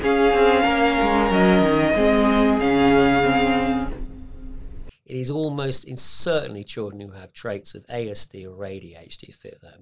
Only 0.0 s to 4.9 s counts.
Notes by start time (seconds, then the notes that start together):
0.00 C#4 G#4 F5
0.33 C4
0.63 A#3 A#4
1.01 G#3
1.30 F#3 D#5
1.61 D#3
1.95 G#3 C4 G#4
2.59 C#3 C#4 F5
3.23 C4